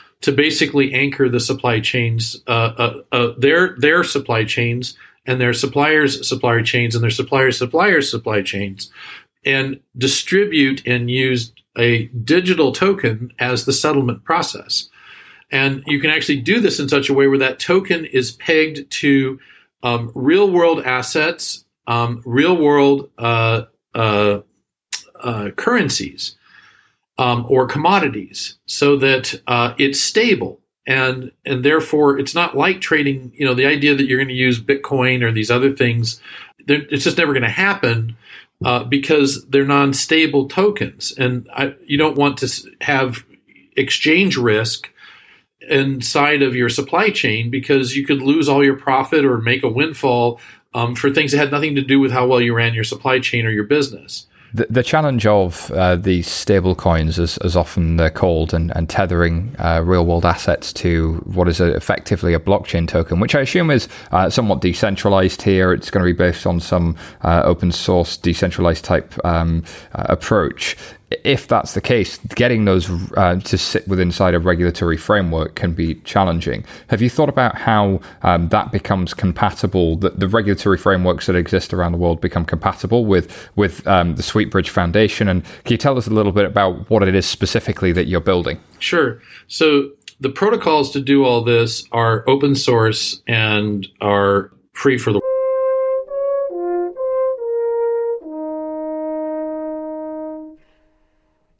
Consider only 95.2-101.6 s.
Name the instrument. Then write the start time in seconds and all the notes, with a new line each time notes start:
horn
95.20 C5
96.07 C#5
96.49 F4
96.95 C5
97.38 A#4
98.21 D#4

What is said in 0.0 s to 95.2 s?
to basically anchor the supply chains, uh, uh, uh, their their supply chains and their suppliers' supply chains and their suppliers' suppliers' supply chains, and distribute and use a digital token as the settlement process. And you can actually do this in such a way where that token is pegged to um, real world assets, um, real world uh, uh, uh, currencies, um, or commodities, so that uh, it's stable and and therefore it's not like trading. You know, the idea that you're going to use Bitcoin or these other things, it's just never going to happen. Uh, because they're non-stable tokens, and I, you don't want to have exchange risk inside of your supply chain because you could lose all your profit or make a windfall um, for things that had nothing to do with how well you ran your supply chain or your business. The, the challenge of uh, these stable coins, as, as often they're called, and, and tethering uh, real world assets to what is a, effectively a blockchain token, which I assume is uh, somewhat decentralized here. It's going to be based on some uh, open source, decentralized type um, uh, approach if that's the case, getting those uh, to sit within inside a regulatory framework can be challenging. Have you thought about how um, that becomes compatible? That the regulatory frameworks that exist around the world become compatible with with um, the Sweetbridge Foundation? And can you tell us a little bit about what it is specifically that you're building? Sure. So the protocols to do all this are open source and are free for the